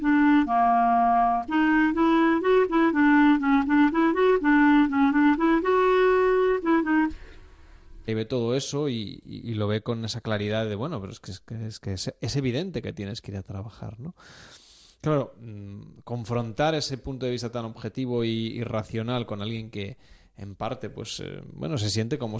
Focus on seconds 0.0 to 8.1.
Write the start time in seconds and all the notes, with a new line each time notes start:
0.00 D4
0.46 A#3
1.48 D#4
1.93 E4
2.41 F#4
2.69 E4
2.92 D4
3.39 C#4
3.66 D4
3.91 E4
4.13 F#4
4.40 D4
4.88 C#4
5.11 D4
5.37 E4
5.62 F#4
6.62 E4
6.82 D#4